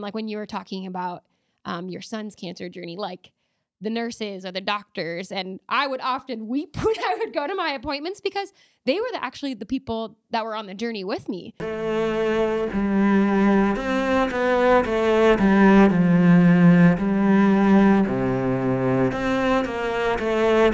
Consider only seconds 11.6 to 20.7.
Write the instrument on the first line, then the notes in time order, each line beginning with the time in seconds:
cello
11.60 A3
12.72 G3
13.76 C4
14.30 B3
14.84 A3
15.38 G3
15.90 F3
16.98 G3
18.06 C3
19.11 C4
19.65 A#3
20.19 A3